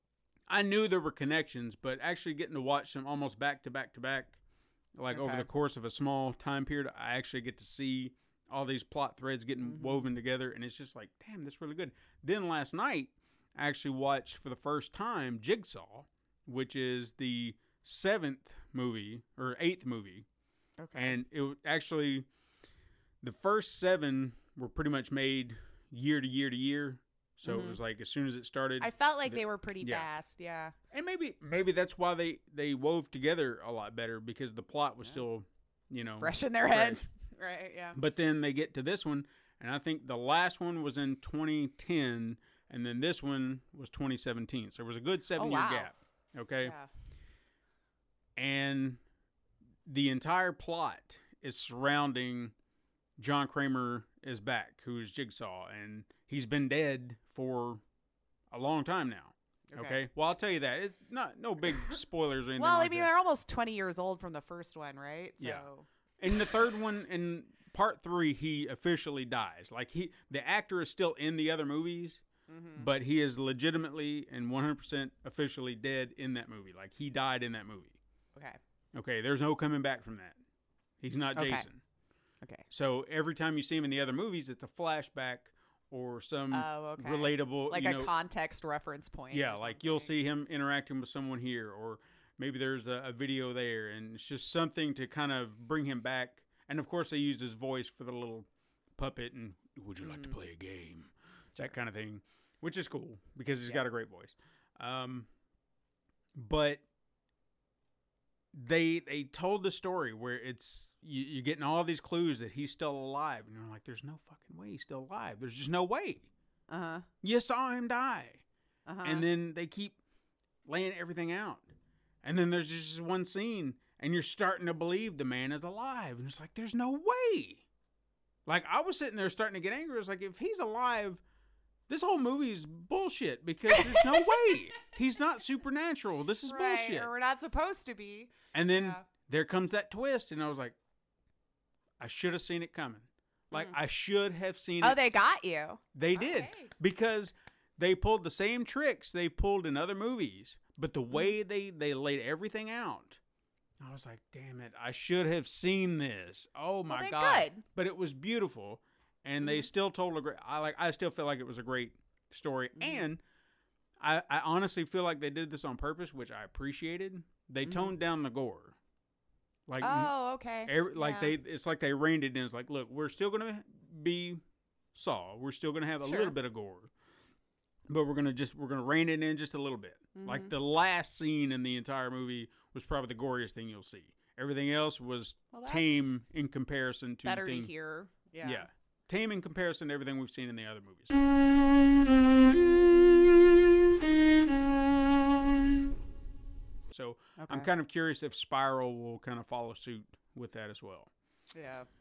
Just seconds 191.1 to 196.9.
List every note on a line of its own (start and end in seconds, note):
191.10 192.05 C#4
192.05 192.53 C4
192.53 193.98 F4
194.01 194.46 D#4
194.46 195.91 C#4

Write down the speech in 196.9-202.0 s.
So I'm kind of curious if Spiral will kind of follow suit with that as well. Yeah.